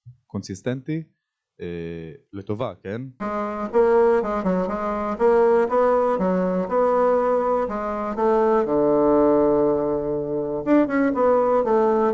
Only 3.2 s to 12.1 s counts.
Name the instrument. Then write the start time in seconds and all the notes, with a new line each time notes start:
bassoon
3.20 G#3
3.72 A#3
4.22 G#3
4.43 F#3
4.67 G#3
5.18 A#3
5.68 B3
6.18 F#3
6.68 B3
7.68 G#3
8.15 A3
8.65 D3
10.64 D4
10.87 C#4
11.14 B3
11.64 A3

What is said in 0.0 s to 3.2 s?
קונסיסטנטי אה, לטובה, כן?